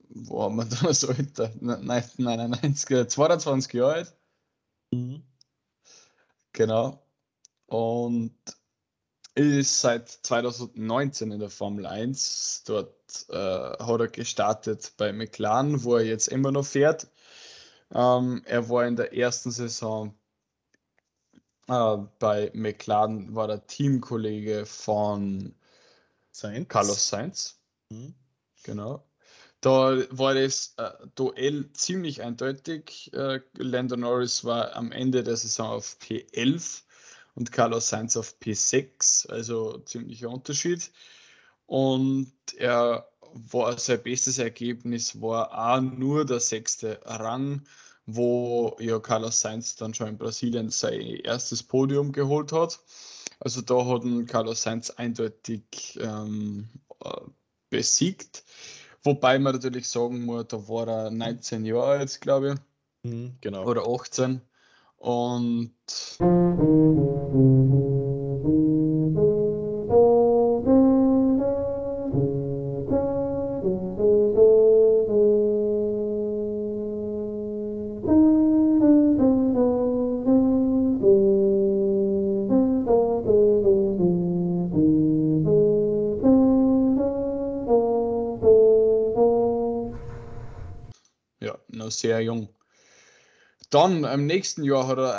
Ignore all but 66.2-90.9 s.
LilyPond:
\new Staff \with { instrumentName = "tuba" } { \time 4/4 \tempo 4 = 81 f8 dis8 cis8 c8 cis4 dis4 | gis4 ais4 c'4 cis'4 | cis4 cis'4 fis8 gis8 a4 | gis1 |
dis'4 d'8 c'8 b4 c'4 | g2 c'8 ais8 gis8 g8 | f4 dis4 gis4 c'4 | cis'4 ais4 a4 ais4 | }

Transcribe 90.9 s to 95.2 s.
ja, noch sehr jung. Dann im nächsten Jahr hat er